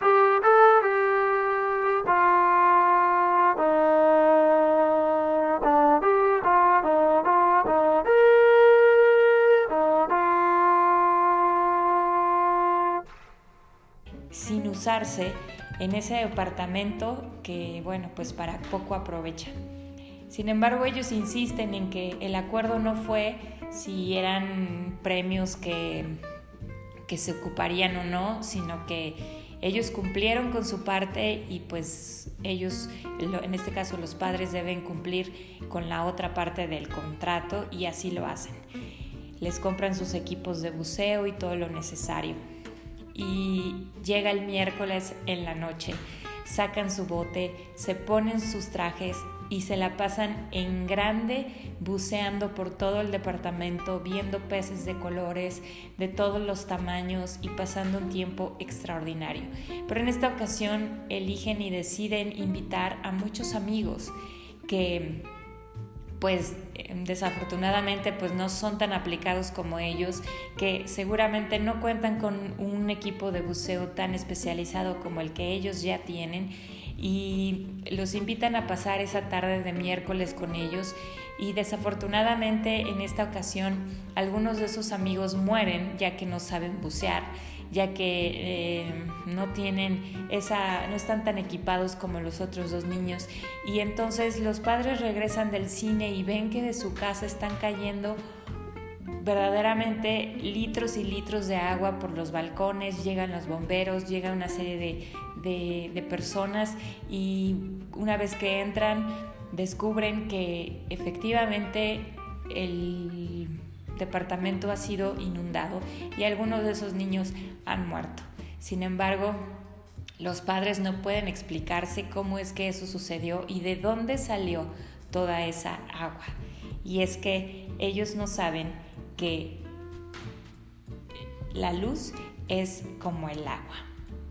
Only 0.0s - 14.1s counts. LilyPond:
\new Staff \with { instrumentName = "trombone" } { \time 4/4 \tempo 4 = 147 g'4 a'4 g'2~ | g'4 f'2.~ | f'8. dis'2.~ dis'16~ | dis'4.~ dis'16 d'4 g'4 f'16~ |
f'8. dis'4 f'4 dis'4 ais'16~ | ais'2.~ ais'8. dis'16~ | dis'8. f'2.~ f'16~ | f'1 | }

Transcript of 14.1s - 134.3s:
sin usarse en ese departamento que bueno, pues para poco aprovechan. Sin embargo, ellos insisten en que el acuerdo no fue si eran premios que, que se ocuparían o no, sino que ellos cumplieron con su parte y pues ellos, en este caso los padres, deben cumplir con la otra parte del contrato y así lo hacen. Les compran sus equipos de buceo y todo lo necesario. Y llega el miércoles en la noche, sacan su bote, se ponen sus trajes y se la pasan en grande buceando por todo el departamento, viendo peces de colores, de todos los tamaños y pasando un tiempo extraordinario. Pero en esta ocasión eligen y deciden invitar a muchos amigos que pues desafortunadamente pues no son tan aplicados como ellos, que seguramente no cuentan con un equipo de buceo tan especializado como el que ellos ya tienen y los invitan a pasar esa tarde de miércoles con ellos. Y desafortunadamente en esta ocasión algunos de esos amigos mueren ya que no saben bucear ya que eh, no tienen esa no están tan equipados como los otros dos niños. Y entonces los padres regresan del cine y ven que de su casa están cayendo verdaderamente litros y litros de agua por los balcones, llegan los bomberos, llega una serie de, de, personas y una vez que entran descubren que efectivamente el departamento ha sido inundado y algunos de esos niños han muerto. Sin embargo, los padres no pueden explicarse cómo es que eso sucedió y de dónde salió toda esa agua. Y es que ellos no saben que la luz es como el agua.